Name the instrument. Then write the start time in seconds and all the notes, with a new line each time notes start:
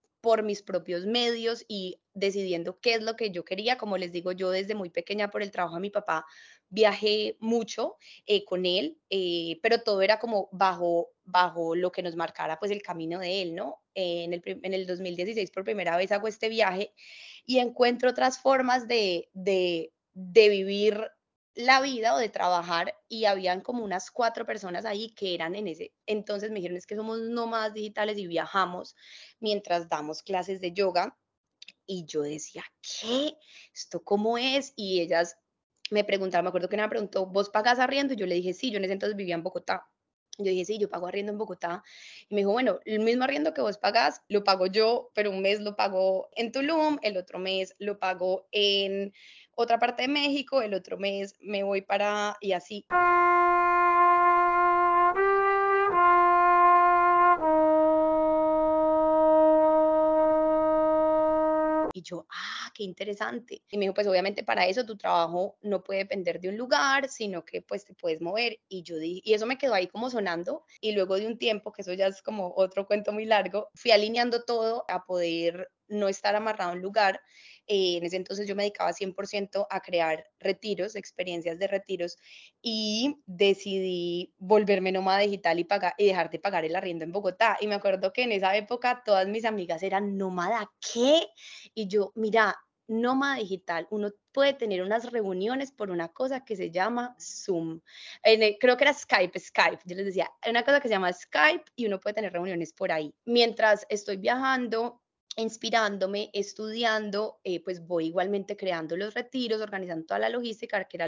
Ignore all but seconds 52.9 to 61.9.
trombone
52.91 F4
55.15 G4
55.90 F4
57.39 D#4